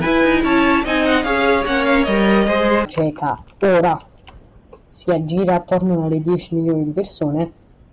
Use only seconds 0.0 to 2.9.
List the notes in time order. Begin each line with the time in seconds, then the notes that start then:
0.00 E4 B4 G#5
0.23 D#4
0.43 C#4 C#5 A5
0.84 C4 D#4 D#5 G#5
1.06 F#5
1.23 C#4 G#4 C#5 F5
1.65 A#3 C#4 F#5
1.84 F5
2.03 G3 A#4 D#5
2.46 G#3 G#4 C5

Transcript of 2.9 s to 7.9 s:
Ceca ora si aggira attorno alle 10 milioni di persone